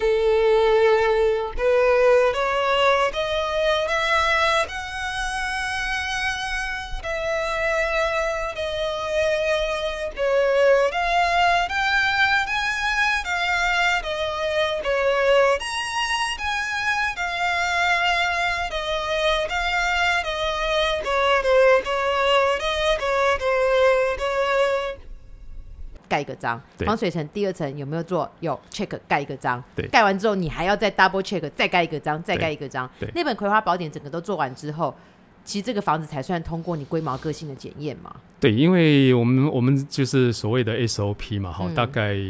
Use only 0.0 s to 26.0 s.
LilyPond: \new Staff \with { instrumentName = "violin" } { \time 4/4 \tempo 4 = 77 a'2 b'4 cis''4 | dis''4 e''4 fis''2~ | fis''4 e''2 dis''4~ | dis''4 cis''4 f''4 g''4 |
gis''4 f''4 dis''4 cis''4 | ais''4 gis''4 f''2 | dis''4 f''4 dis''4 cis''8 c''8 | cis''4 dis''8 cis''8 c''4 cis''4 | }